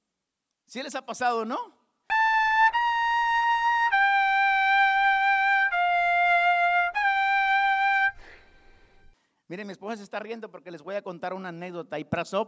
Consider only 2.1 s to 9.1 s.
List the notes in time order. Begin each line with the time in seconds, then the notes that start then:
2.10 A5
2.72 A#5
3.91 G5
5.71 F5
6.94 G5